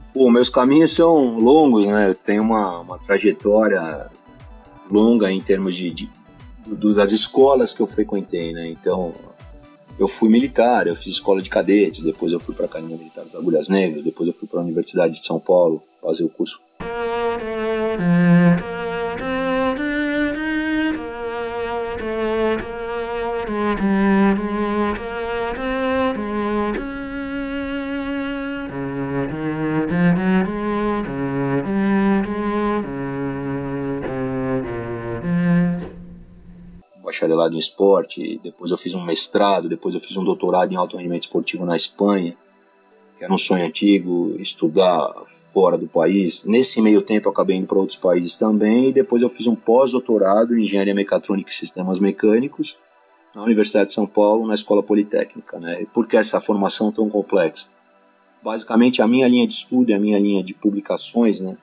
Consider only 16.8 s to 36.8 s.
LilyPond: \new Staff \with { instrumentName = "cello" } { \time 4/4 \tempo 4 = 101 ais4 a4 f4 ais4 | c'4 d'4 dis'4 ais4~ | ais8. a4 ais4. gis8 g16~ | g8. gis4 ais4 c'4 gis16~ |
gis8. cis'2.~ cis'16 | cis4 dis4 f8 fis8 gis4 | cis4 g4 gis4 cis4~ | cis4 c4 ais,4 f4 | }